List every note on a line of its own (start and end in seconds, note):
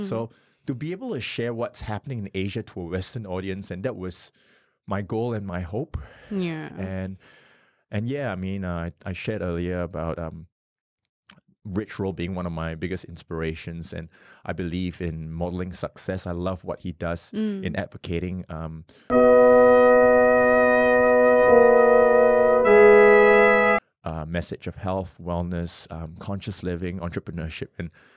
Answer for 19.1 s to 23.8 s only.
19.10 21.45 B3
19.10 22.65 F#4
19.10 23.79 B4
19.10 22.64 D#5
21.47 22.64 A#3
22.64 23.79 G#3
22.64 23.79 G#4
22.64 23.79 E5